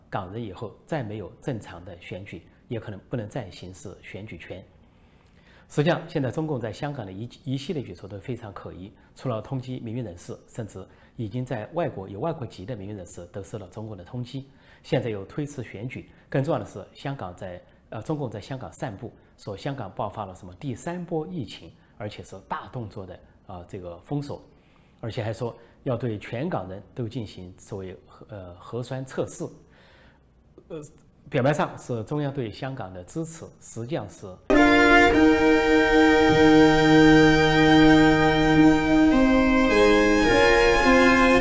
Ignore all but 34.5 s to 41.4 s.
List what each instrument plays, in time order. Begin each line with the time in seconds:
34.50 tuba D4, cello F4, violin F5
34.56 viola A#4
35.13 tuba D#4, cello D#4, violin G5
36.29 tuba D#3
38.54 tuba D#4
39.11 tuba C4, viola C5
39.69 tuba G#3, violin G#5
40.23 cello F4, viola A#4
40.29 tuba C#4
40.84 tuba C4, viola C5